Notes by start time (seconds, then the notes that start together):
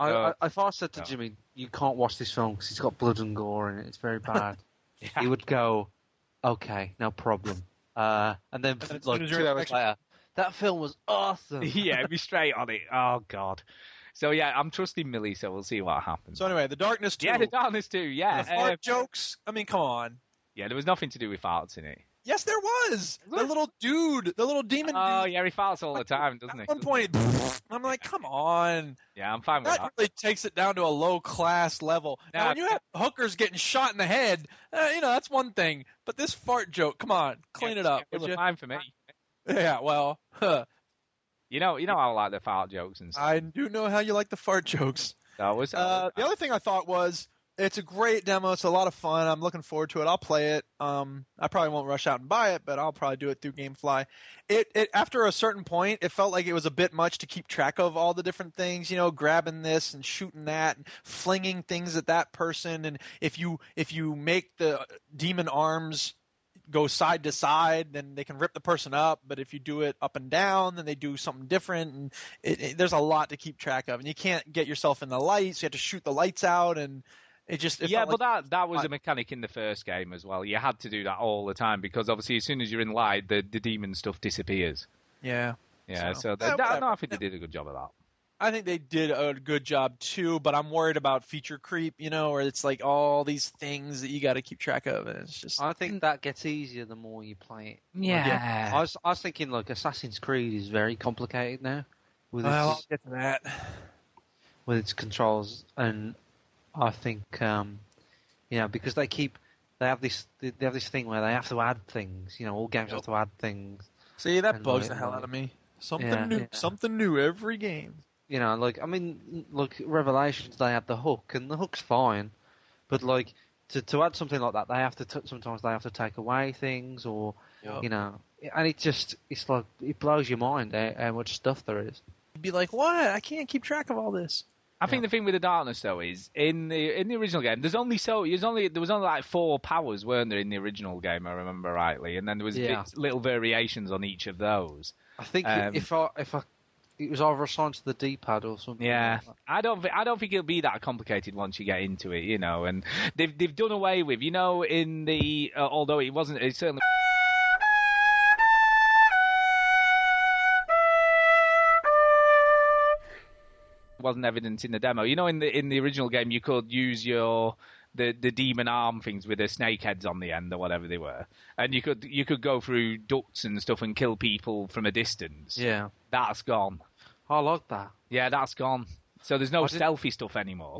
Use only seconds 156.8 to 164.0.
156.80 F#5
157.59 G#5
158.38 A5
159.10 F#5
160.68 E5
161.84 D5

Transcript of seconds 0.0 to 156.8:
I, those- I, if I said to No. Jimmy, you can't watch this film because it's got blood and gore in it, it's very bad, yeah. he would go, okay, no problem. Uh, and then, then as like two hours actually- later, That film was awesome. yeah, be straight on it. Oh god. So yeah, I'm trusting Millie, so we'll see what happens. So anyway, the darkness too. yeah, the darkness too. Yeah, The fart uh, jokes. I mean, come on. yeah. There was nothing to do with farts in it. Yes, there was. The little dude, the little demon Oh dude. yeah, he farts all the time, doesn't he? At one point, I'm like, come on. Yeah, I'm fine with That that. really takes it down to a low class level. Now, Now, when you have hookers getting shot in the head, uh, you know that's one thing. But this fart joke, come on, clean Yeah, it up, It was fine for me. Yeah, well, huh. You know, you know, I like the fart jokes and stuff. I do know how you like the fart jokes. It was, Uh, the other thing I thought was it's a great demo. It's a lot of fun. I'm looking forward to it. I'll play it. Um, I probably won't rush out and buy it, but I'll probably do it through GameFly. It, it after a certain point, it felt like it was a bit much to keep track of all the different things. You know, grabbing this and shooting that and flinging things at that person. And if you if you make the demon arms go side to side, then they can rip the person up. But if you do it up and down, then they do something different. And it, it, there's a lot to keep track of, and you can't get yourself in the lights. You have to shoot the lights out, and it just it yeah, but like- that that was a mechanic in the first game as well. You had to do that all the time because obviously, as soon as you're in light, the the demon stuff disappears. yeah. Yeah, So- so, Yeah, that, whatever. no, I think they did a good job of that. I think they did a good job too, but I'm worried about feature creep. You know, where it's like all these things that you got to keep track of, and it's just I think that gets easier the more you play it. Yeah. I was I was thinking like Assassin's Creed is very complicated now with well, I'll get to that. with its controls, and I think um, you know because they keep they have this they have this thing where they have to add things. You know, all games have to add things. See, that bugs like- the hell out of me. Something Yeah, new, yeah. something new every game. You know, like I mean, look, Revelations they had the hook, and the hook's fine, but like to to add something like that, they have to t- sometimes they have to take away things, or Yup. you know, and it just it's like it blows your mind how, how much stuff there is. You'd be like, what? I can't keep track of all this. I think the thing with the darkness though is in the in the original game, there's only so there's only there was only like four powers, weren't there, in the original game? I remember rightly, and then there was Yeah. bits, little variations on each of those. I think Um, if I if I it was either assigned to the D-pad or something. Yeah, like. I don't. thi- I don't think it'll be that complicated once you get into it, you know. And they've they've done away with, you know, in the uh, although it wasn't, it certainly